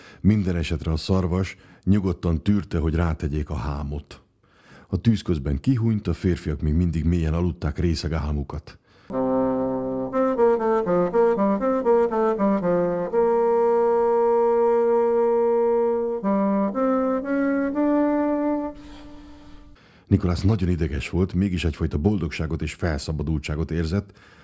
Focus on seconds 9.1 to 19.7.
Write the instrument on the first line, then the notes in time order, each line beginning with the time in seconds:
bassoon
9.10 C3
10.11 C4
10.36 A#3
10.57 A3
10.85 F3
11.12 A#3
11.36 G3
11.59 C4
11.83 A#3
12.10 A3
12.37 G3
12.61 F3
13.11 A#3
16.22 G3
16.73 C4
17.22 C#4
17.73 D4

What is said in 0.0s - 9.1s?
Minden esetre a szarvas nyugodtan tűrte, hogy rátegyék a hámot. A tűz közben kihúnyt, a férfiak még mindig mélyen aludták részeg álmukat.